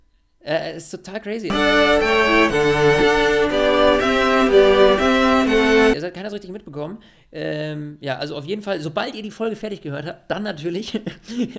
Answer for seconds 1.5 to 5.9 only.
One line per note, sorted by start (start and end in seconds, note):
1.50 2.00 D4
1.50 2.26 A4
1.50 1.99 D5
1.50 2.00 F#5
2.00 2.49 A3
2.00 2.51 C#5
2.00 2.49 G5
2.27 2.51 E4
2.49 2.99 D3
2.49 4.00 D4
2.49 3.49 A4
2.49 3.47 F#5
3.01 3.50 D4
3.50 3.99 B3
3.50 5.46 G4
3.50 4.00 D5
4.00 4.49 C4
4.00 4.47 C4
4.00 4.49 E5
4.47 4.98 G3
4.47 4.96 B3
4.47 4.99 D5
4.98 5.94 C4
4.98 5.45 C4
4.98 5.46 E5
5.45 5.94 A3
5.45 5.94 A4
5.45 5.94 F#5